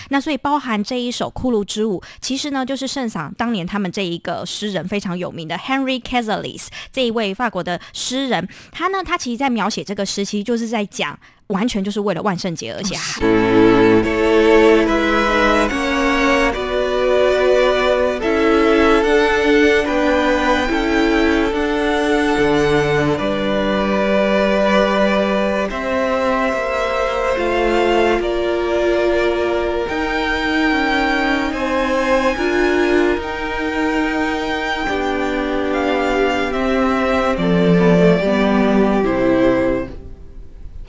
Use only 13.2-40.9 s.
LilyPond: <<
  \new Staff \with { instrumentName = "violin" } { \time 4/4 \tempo 4 = 72 a'4 cis''4 e''4 fis''4 | d''2 e''4 fis''4 | g''2 fis''2 | d''2. e''4~ |
e''4 f''4 d''2 | g''2 gis''2 | g''2. f''4 | e''4 d''2 c''4 | }
  \new Staff \with { instrumentName = "violin" } { \time 4/4 e'4 a'4 b'4 cis''4 | b'2 a'2 | b'4 a'2. | b'2. c''4~ |
c''2 ais'2~ | ais'2 c''4 ais'4~ | ais'2 g'2~ | g'4 a'4 g'2 | }
  \new Staff \with { instrumentName = "viola" } { \time 4/4 cis'4 e'4. dis'8 cis'4 | fis'2 e'4 d'4~ | d'4 e'4 d'2~ | d'4 g'2.~ |
g'4 f'2. | dis'2. f'4 | dis'2 d'2 | c'4. b16 a16 b4 e'4 | }
  \new Staff \with { instrumentName = "cello" } { \time 4/4 a,4 a4 gis4 ais4 | b2 cis'4 d'4 | b4 cis'4 d'4 d4 | g2. c'4 |
ais4 a4 ais2 | dis'4 cis'4 c'4 d'4 | dis'2 b2 | c'4 f4 g4 c4 | }
>>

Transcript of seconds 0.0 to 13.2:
那所以包含这一首《骷髅之舞》，其实呢就是圣桑当年他们这一个诗人非常有名的 Henry Casalis 这一位法国的诗人，他呢他其实在描写这个时期就是在讲。完全就是为了万圣节而且，